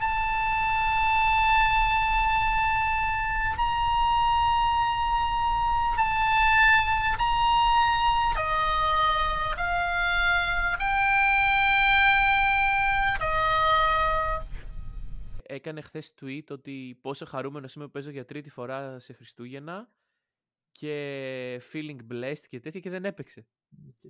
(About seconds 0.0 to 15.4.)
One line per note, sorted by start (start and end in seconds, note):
0.00 3.57 A5
3.57 5.97 A#5
5.97 7.17 A5
7.18 8.35 A#5
8.35 9.55 D#5
9.57 10.77 F5
10.79 13.19 G5
13.19 14.39 D#5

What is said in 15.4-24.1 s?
έκανε χθες tweet ότι πόσο χαρούμενος είμαι που παίζω για τρίτη φορά σε Χριστούγεννα και feeling blessed και τέτοια και δεν έπαιξε. Και